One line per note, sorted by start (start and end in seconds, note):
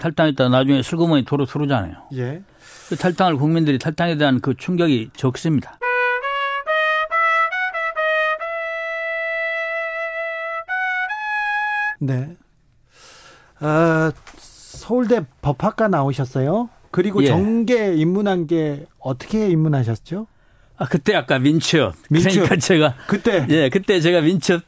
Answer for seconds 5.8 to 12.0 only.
5.81 6.21 B4
6.21 6.64 C#5
6.66 7.09 D#5
7.10 7.51 E5
7.51 7.72 F#5
7.73 7.94 E5
7.95 8.38 D#5
8.39 10.66 E5
10.67 11.08 F#5
11.08 11.94 G#5